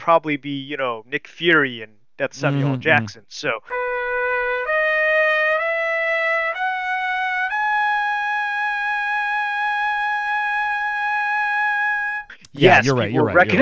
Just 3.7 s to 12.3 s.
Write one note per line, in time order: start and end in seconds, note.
3.70 4.65 B4
4.66 5.58 D#5
5.58 6.54 E5
6.54 7.49 F#5
7.49 12.25 G#5